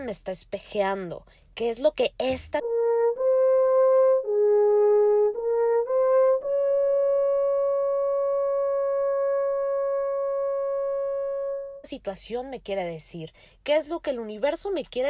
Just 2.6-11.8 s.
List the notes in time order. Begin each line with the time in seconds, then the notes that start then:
2.60 A#4
3.16 C5
4.24 G#4
5.34 A#4
5.85 C5
6.41 C#5